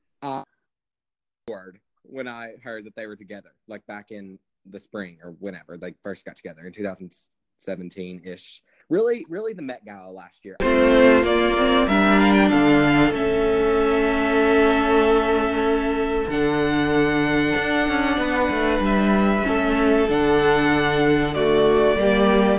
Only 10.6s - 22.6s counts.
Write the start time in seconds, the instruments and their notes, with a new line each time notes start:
10.60 cello A3, viola C4, violin F4 C5
11.23 viola A#3, cello A#3, violin D5
11.58 viola C4
11.87 cello G3, viola D4, violin A#4 E5
12.19 violin F5
12.32 violin G5
12.49 cello D3, violin A4 F5
13.11 cello A3, viola C#4, violin E5
16.27 cello D3, viola D4, violin F#5
17.56 cello D4
17.88 cello C#4
18.17 cello B3, violin B4
18.50 cello A3
18.79 cello G3, violin E5
19.43 cello A3, viola C#4, violin A4
20.09 cello D3, viola D4, violin F#5
21.34 viola A3, violin F#4 D5
21.95 cello G3, viola A#3, violin G4